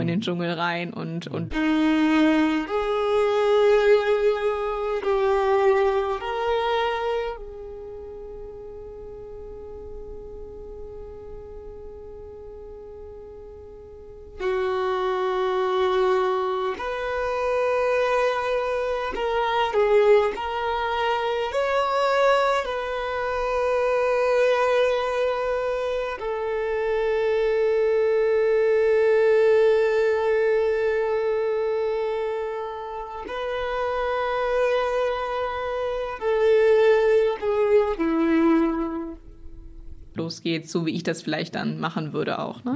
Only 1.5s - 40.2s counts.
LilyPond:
\new Staff \with { instrumentName = "violin" } { \time 4/4 \tempo 4 = 51 dis'4 gis'2 g'4 | ais'4 gis'2.~ | gis'2. fis'4~ | fis'4 b'2 ais'8 gis'8 |
ais'4 cis''4 b'2~ | b'4 a'2.~ | a'2. b'4~ | b'4. a'4 gis'8 e'4 | }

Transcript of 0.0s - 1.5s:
in den Dschungel rein und, und mhm.